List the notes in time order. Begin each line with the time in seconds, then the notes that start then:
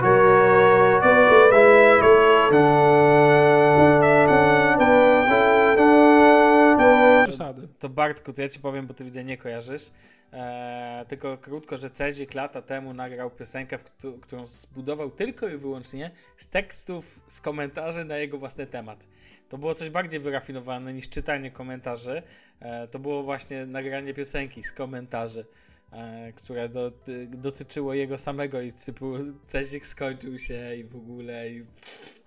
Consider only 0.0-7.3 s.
0.00 F#3 F#4 A#4 C#5
1.01 B3 B4 D5
1.29 A3
1.51 G#3 E4 E5
2.01 A3 A4 C#5
2.49 D3 D4 F#5
3.78 D4
4.01 E5
4.27 C#4 F#5
4.76 B3 B4 G5
5.27 C#4 E4 A4
5.75 D4 F#5
6.77 B3 B4 G5